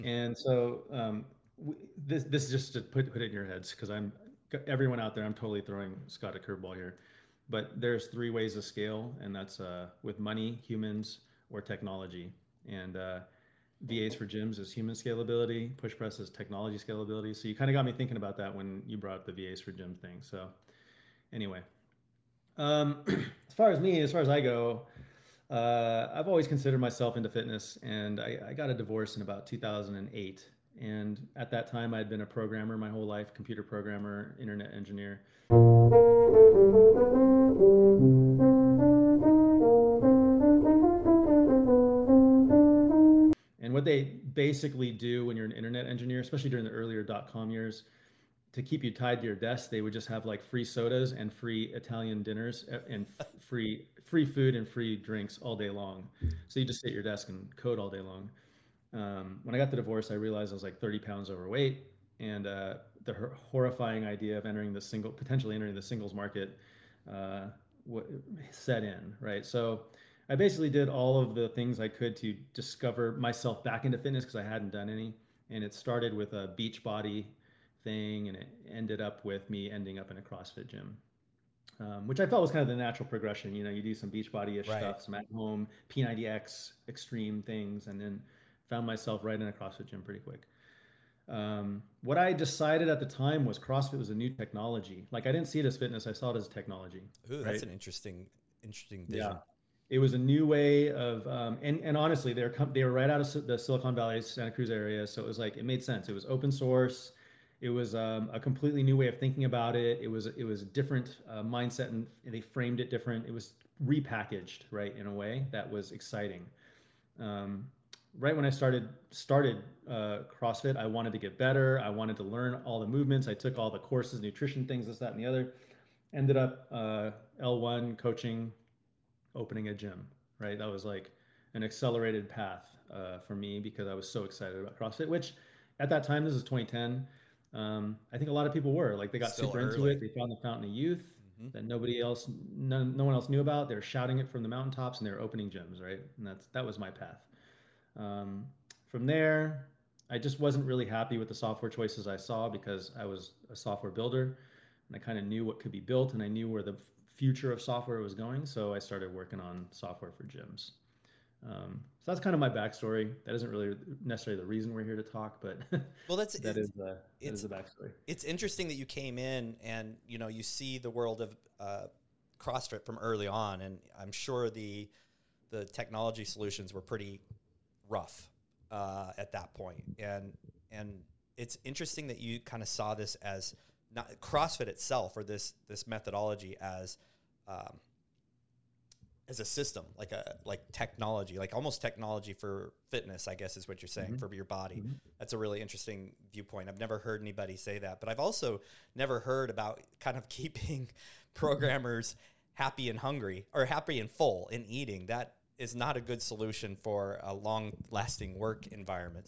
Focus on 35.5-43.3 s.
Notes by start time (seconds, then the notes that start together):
35.50 A#2
35.90 A#3
36.32 A3
36.53 G3
36.72 A3
36.95 B3
37.12 C4
37.58 G3
37.98 C3
38.38 C4
38.78 D4
39.22 D#4
39.60 A#3
40.01 C4
40.40 D4
40.64 D#4
40.82 F4
41.05 E4
41.26 D4
41.47 C4
41.65 B3
42.06 C4
42.49 D4
42.89 D#4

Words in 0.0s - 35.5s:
And so um, this, this is just to put, put it in your heads because I'm everyone out there, I'm totally throwing Scott a curveball here. But there's three ways to scale, and that's uh, with money, humans, or technology. And uh, VAs for gyms is human scalability, push press is technology scalability. So you kind of got me thinking about that when you brought up the VAs for gym thing. So anyway, um, as far as me, as far as I go, uh, I've always considered myself into fitness, and I, I, got a divorce in about 2008. And at that time, I'd been a programmer my whole life, computer programmer, internet engineer.